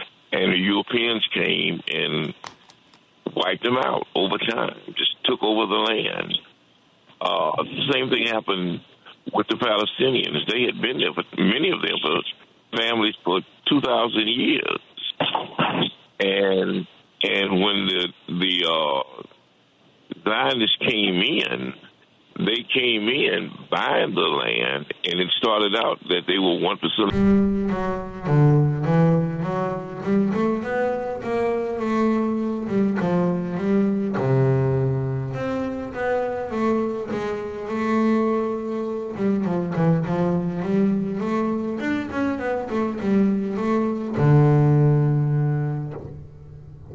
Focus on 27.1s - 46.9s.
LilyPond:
\new Staff \with { instrumentName = "double bass" } { \time 4/4 \tempo 4 = 102 g4 fis4 d4 e4 | fis4 g8 a8 b4 ais4 | a4. g8 f4 g4 | c2 c'4 b4 |
a4 gis4 a2~ | a8 g8 f8 e8 f4 g4 | a4 d'8 cis'8 b8 a8 g4 | a4 d2. | }